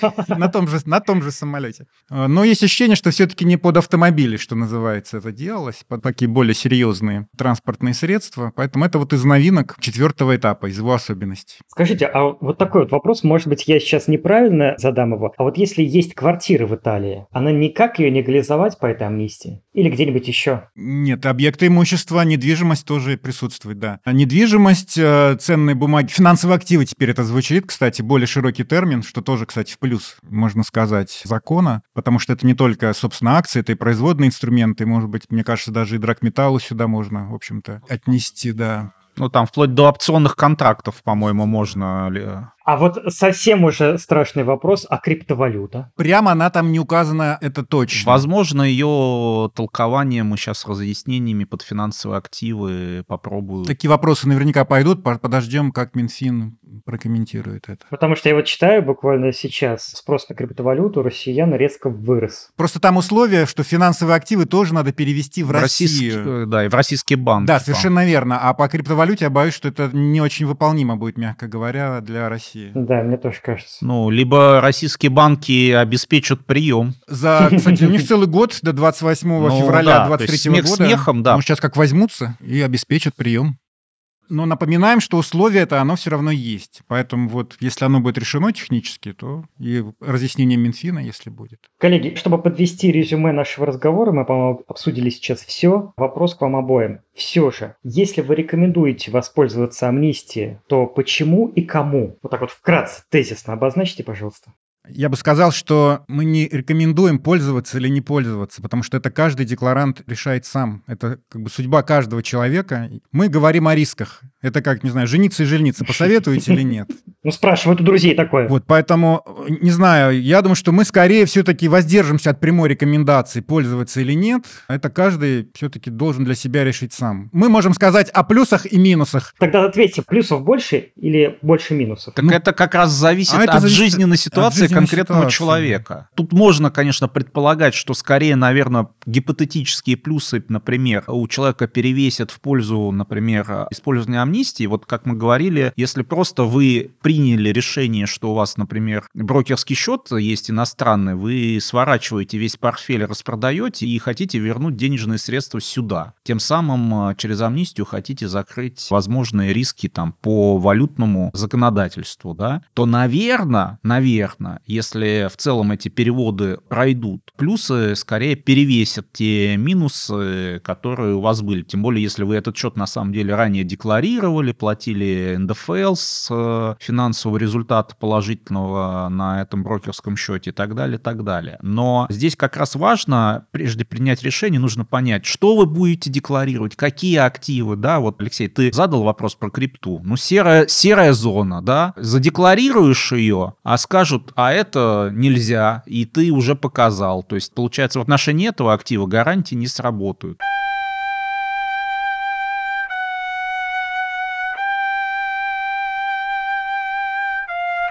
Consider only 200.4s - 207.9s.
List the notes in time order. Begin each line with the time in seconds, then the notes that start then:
200.40 G5
202.89 F#5
204.56 G5
207.48 F5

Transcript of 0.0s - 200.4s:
На том же, на том же самолете. Э, но есть ощущение, что все-таки не под автомобили, что называется называется, это делалось, под такие более серьезные транспортные средства. Поэтому это вот из новинок четвертого этапа, из его особенностей. Скажите, а вот такой вот вопрос, может быть, я сейчас неправильно задам его, а вот если есть квартира в Италии, она никак ее не легализовать по этой амнистии? Или где-нибудь еще? Нет, объекты имущества, недвижимость тоже присутствует, да. А недвижимость, э, ценные бумаги, финансовые активы теперь это звучит, кстати, более широкий термин, что тоже, кстати, в плюс, можно сказать, закона, потому что это не только, собственно, акции, это и производные инструменты, инструменты, может быть, мне кажется, даже и драгметаллу сюда можно, в общем-то, отнести, да. Ну, там вплоть до опционных контрактов, по-моему, можно а вот совсем уже страшный вопрос, а криптовалюта? Прямо она там не указана, это точно. Возможно, ее толкование мы сейчас с разъяснениями под финансовые активы попробуем. Такие вопросы наверняка пойдут, подождем, как Минфин прокомментирует это. Потому что я вот читаю буквально сейчас, спрос на криптовалюту россиян резко вырос. Просто там условие, что финансовые активы тоже надо перевести в, в Россию. Да, и в российский банк. Да, совершенно верно. А по криптовалюте я боюсь, что это не очень выполнимо будет, мягко говоря, для России. России. Да, мне тоже кажется. Ну, либо российские банки обеспечат прием. За, кстати, у них целый год до 28 ну, февраля да, 23 года. смехом, да. Ну, сейчас как возьмутся и обеспечат прием. Но напоминаем, что условие это оно все равно есть. Поэтому вот если оно будет решено технически, то и разъяснение Минфина, если будет. Коллеги, чтобы подвести резюме нашего разговора, мы, по-моему, обсудили сейчас все. Вопрос к вам обоим. Все же, если вы рекомендуете воспользоваться амнистией, то почему и кому? Вот так вот вкратце, тезисно обозначьте, пожалуйста. Я бы сказал, что мы не рекомендуем пользоваться или не пользоваться, потому что это каждый декларант решает сам. Это как бы судьба каждого человека. Мы говорим о рисках. Это как, не знаю, жениться и жениться. Посоветуете или нет? Ну, спрашивают у друзей такое. Вот, поэтому, не знаю, я думаю, что мы скорее все-таки воздержимся от прямой рекомендации, пользоваться или нет. Это каждый все-таки должен для себя решить сам. Мы можем сказать о плюсах и минусах. Тогда ответьте, плюсов больше или больше минусов? Так ну, это как раз зависит а от зависит жизненной ситуации от жизненной конкретного ситуации. человека. Тут можно, конечно, предполагать, что скорее, наверное, гипотетические плюсы, например, у человека перевесят в пользу, например, использования амнистии. Вот как мы говорили, если просто вы приняли решение, что у вас, например, брокерский счет есть иностранный, вы сворачиваете весь портфель, распродаете и хотите вернуть денежные средства сюда. Тем самым э, через амнистию хотите закрыть возможные риски там по валютному законодательству, да, то, наверное, наверное, если в целом эти переводы пройдут, плюсы скорее перевесят те минусы, которые у вас были. Тем более, если вы этот счет на самом деле ранее декларировали, платили НДФЛ с э, финансового результата положительного на этом брокерском счете и так далее, и так далее. Но здесь как раз важно, прежде принять решение, нужно понять, что вы будете декларировать, какие активы, да, вот, Алексей, ты задал вопрос про крипту. Ну, серая, серая зона, да, задекларируешь ее, а скажут, а это нельзя, и ты уже показал. То есть, получается, в отношении этого актива гарантии не сработают.